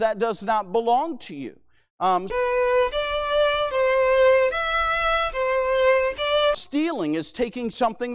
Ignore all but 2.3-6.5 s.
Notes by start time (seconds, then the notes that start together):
2.30 B4
2.91 D5
3.70 C5
4.51 E5
5.32 C5
6.17 D5